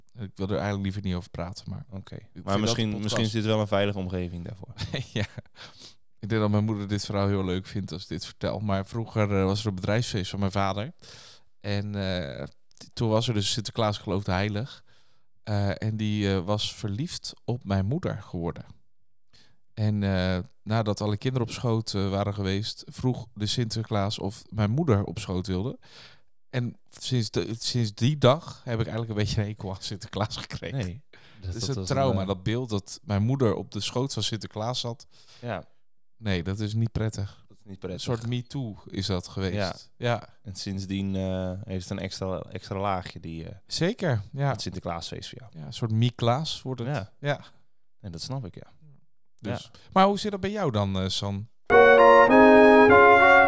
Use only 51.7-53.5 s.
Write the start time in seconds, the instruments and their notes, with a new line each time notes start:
51.70 tuba A#3, trombone F#4, horn C#5, trumpet F#5
51.97 trombone F4, trumpet A#5
52.28 tuba C4, trombone D#4, horn G#4, trumpet G#5
52.88 tuba C#4, trombone F4, trumpet F5
53.19 trombone F#4, horn C#5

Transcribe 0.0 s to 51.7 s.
ik wil er eigenlijk liever niet over praten, maar... Oké. Maar misschien, misschien is dit wel een veilige omgeving daarvoor. ja. Ik denk dat mijn moeder dit verhaal heel leuk vindt als ik dit vertel. Maar vroeger was er een bedrijfsfeest van mijn vader. En toen was er dus Sinterklaas geloofde heilig. Eh, en die eh, was verliefd op mijn moeder geworden. En eh, nadat alle kinderen op schoot waren geweest, vroeg de Sinterklaas of mijn moeder op schoot wilde. En sinds, de, sinds die dag heb ik eigenlijk een beetje een hekel aan Sinterklaas gekregen. Nee. Het is dat een trauma, dat beeld dat mijn moeder op de schoot van Sinterklaas zat. ja, Nee, dat is niet prettig. Niet Een soort me-too is dat geweest. Ja. Ja, En sindsdien eh, heeft het een extra, extra laagje, die eh, zeker. Ja. het Sinterklaasfeest voor jou. ja, een soort me-Klaas wordt het. Ja. Ja. En dat snap ik, ja. Dus. Maar hoe zit dat bij jou dan, eh, San?